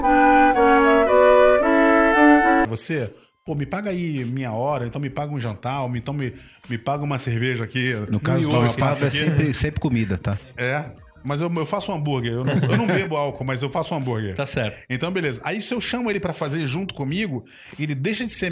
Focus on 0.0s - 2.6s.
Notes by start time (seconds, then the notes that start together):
0.00 B3 D4 B4 G5
0.53 A#3 C#4 C#5 F#5
0.84 E5
1.04 B3 F#4 B4 D5
1.59 C#4 E4 A4 E5
2.12 D4 F#5
2.41 C#4 E4